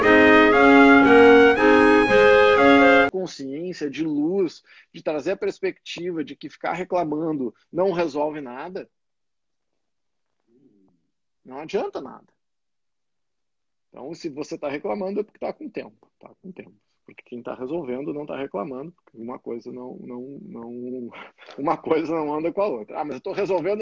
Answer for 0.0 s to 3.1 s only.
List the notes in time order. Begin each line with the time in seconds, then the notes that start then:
0.00 C4 D#4 G#4 D#5
0.51 C#4 F5
1.04 A#3 A#4 F#5
1.55 C4 D#4 G#4 G#5
2.06 G#3 G#4 C5
2.56 C#4 C#5 F5
2.80 C5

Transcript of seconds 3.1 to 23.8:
consciência, de luz, de trazer a perspectiva de que ficar reclamando não resolve nada, não adianta nada. Então, se você está reclamando, é porque está com tempo. Está com tempo porque quem está resolvendo não está reclamando, porque uma coisa não, não, não, uma coisa não anda com a outra. Ah, mas eu estou resolvendo